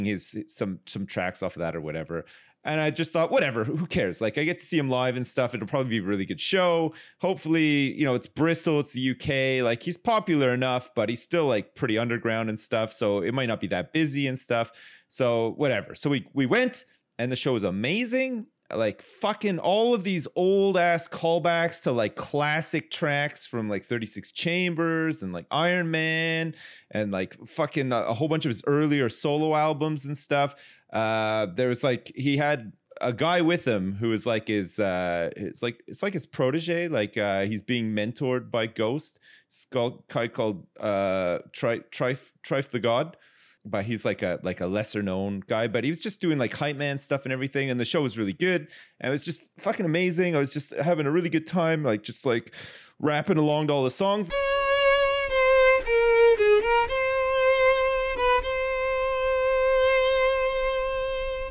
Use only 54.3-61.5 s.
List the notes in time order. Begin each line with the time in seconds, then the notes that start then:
54.30 C#5
55.29 C5
55.85 A#4
56.37 G#4
56.62 A#4
56.88 C5
58.16 B4
58.42 C5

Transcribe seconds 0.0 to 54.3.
his some some tracks off of that or whatever. And I just thought, whatever, who cares? Like, I get to see him live and stuff. It'll probably be a really good show. Hopefully, you know, it's Bristol, it's the UK. Like, he's popular enough, but he's still like pretty underground and stuff. So it might not be that busy and stuff. So whatever. So we we went, and the show was amazing. Like fucking all of these old ass callbacks to like classic tracks from like 36 Chambers and like Iron Man and like fucking a, a whole bunch of his earlier solo albums and stuff. Uh, there was like he had a guy with him who is like his uh it's like it's like his protege like uh he's being mentored by ghost called guy called uh Tri- trife trife the god but he's like a like a lesser known guy. But he was just doing like hype man stuff and everything, and the show was really good. And it was just fucking amazing. I was just having a really good time, like just like rapping along to all the songs